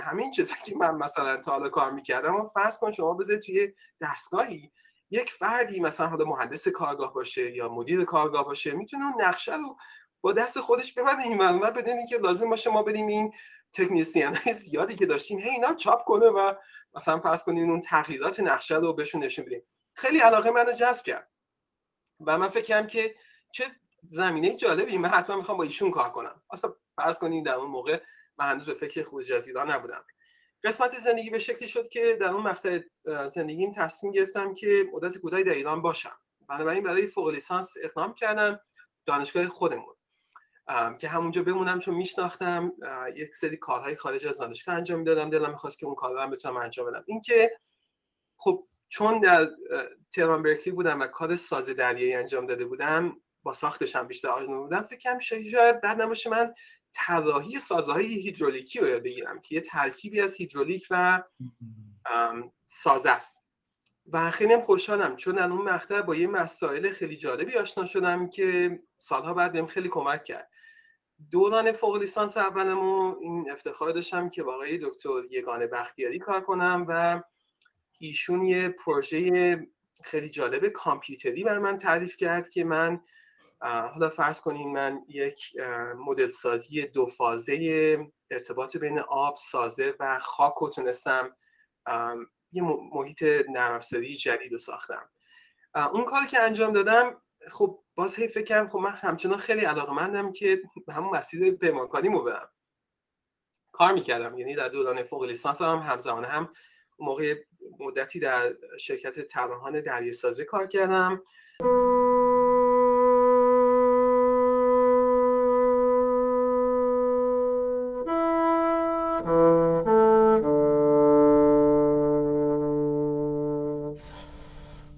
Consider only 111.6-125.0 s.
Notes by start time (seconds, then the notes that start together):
111.60 B3
118.05 E4
119.24 E3
119.84 A3
120.41 D3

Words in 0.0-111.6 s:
همین چیزا که من مثلا تا حالا کار می‌کردم و فرض کن شما بذارید توی دستگاهی. یک فردی مثلا حالا مهندس کارگاه باشه یا مدیر کارگاه باشه می‌تونه اون نقشه رو با دست خودش ببنده. این معلومات بدین که لازم باشه ما بدیم این تکنیسیان های زیادی که داشتیم هی اینا چاپ کنه و مثلا فرض کنین اون تغییرات نقشه رو بهشون نشون بدیم. خیلی علاقه منو جذب کرد. و من فکر کردم که چه زمینه جالبی. من حتما می‌خوام با ایشون کار کنم. حالا فرض کنین در اون موقع من هنوز به فکر خروج ایران نبودم. قسمت زندگی به شکلی شد که در اون مقطع زندگیم تصمیم گرفتم که مدت کوتاهی در ایران باشم. بنابراین برای فوق لیسانس اقدام کردم دانشگاه خودمون که همونجا بمونم چون میشناختم یک سری کارهای خارج از دانشگاه انجام می‌دادم. دلم می‌خواست که اون کارها هم بتونم انجام بدم. اینکه خب چون در تهران برکلی بودم و کار ساز دریایی انجام داده بودم با ساختش هم بیشتر آشنا بودم فکرم شاید بعد نباشه من طراحی سازهای هیدرولیکی رو بگیرم که یه ترکیبی از هیدرولیک و سازه است. و خیلی خوشحالم چون اون مقطع با یه مسائل خیلی جالبی آشنا شدم که سالها بعد بهم خیلی کمک کرد. دوران فوق لیسانس اولمو این افتخار داشتم که با آقای دکتر یگان بختیاری کار کنم و ایشون یه پروژه خیلی جالب کامپیوتری بر من تعریف کرد که من حالا فرض کنیم من یک مدل سازی دو فازه ارتباط بین آب سازه و خاک رو تونستم یه محیط نرم جدید رو ساختم. اون کاری که انجام دادم خب باز هی فکر کردم خب من همچنان خیلی علاقه مندم که همون مسیر پیمانکاری رو برم. کار می‌کردم یعنی در دوران فوق لیسانس هم همزمان هم موقع مدتی در شرکت طراحان دریاسازی کار کردم